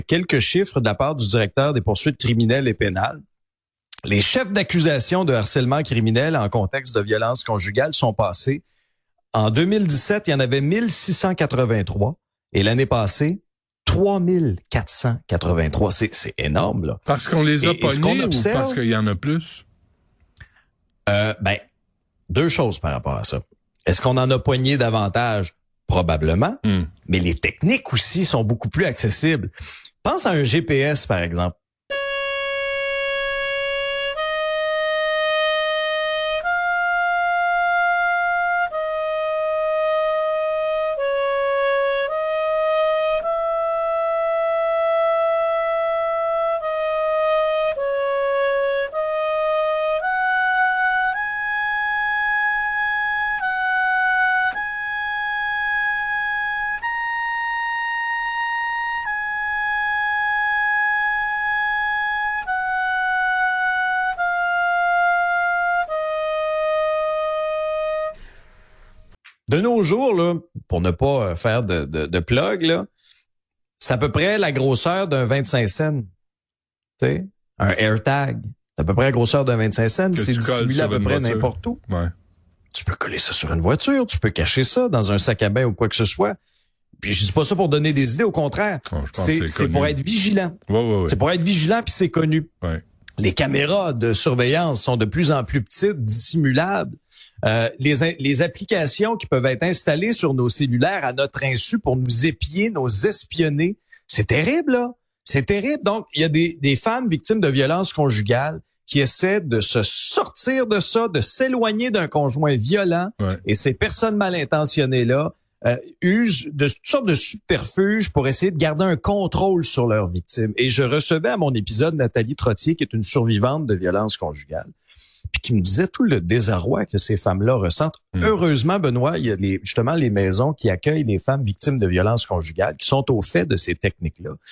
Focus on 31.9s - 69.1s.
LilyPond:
\new Staff \with { instrumentName = "clarinet" } { \time 4/4 \tempo 4 = 53 cis''2 dis''2 | f''2 dis''2 | cis''4 dis''4 e''2~ | e''4 dis''4 cis''4 dis''4 |
fis''4 gis''2 fis''4 | gis''2 ais''2 | gis''2. fis''4~ | fis''8 f''4. dis''2 | }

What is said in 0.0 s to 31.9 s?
Quelques chiffres de la part du directeur des poursuites criminelles et pénales. Les chefs d'accusation de harcèlement criminel en contexte de violence conjugale sont passés. En 2017, il y en avait 1683 et l'année passée, 3483. C'est, c'est énorme, là. Parce qu'on les a Et- et ce qu'on pognés ou parce qu'il y en a plus? Euh, ben, deux choses par rapport à ça. Est-ce qu'on en a poigné davantage? Probablement. Hmm. Mais les techniques aussi sont beaucoup plus accessibles. Pense à un GPS, par exemple.